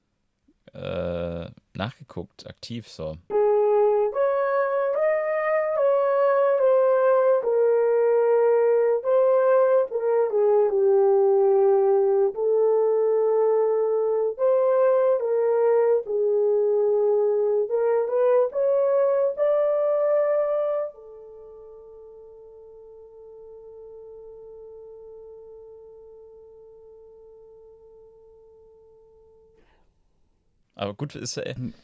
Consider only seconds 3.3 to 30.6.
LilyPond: \new Staff \with { instrumentName = "horn" } { \time 4/4 \tempo 4 = 73 gis'4 cis''4 dis''4 cis''4 | c''4 ais'2 c''4 | ais'8 gis'8 g'2 a'4~ | a'4. c''4 ais'4 gis'8~ |
gis'4. ais'8 b'8 cis''4 d''8~ | d''4. a'2~ a'8~ | a'1~ | a'1 | }